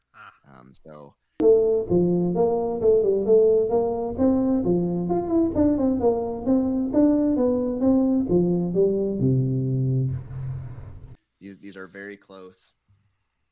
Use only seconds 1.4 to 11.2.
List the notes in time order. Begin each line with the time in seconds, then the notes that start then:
1.40 A3
1.89 F3
2.35 A#3
2.81 A3
3.03 G3
3.25 A3
3.69 A#3
4.18 C4
4.64 F3
5.09 F4
5.28 E4
5.55 D4
5.77 C4
5.99 A#3
6.45 C4
6.93 D4
7.36 B3
7.80 C4
8.29 F3
8.74 G3
9.19 C3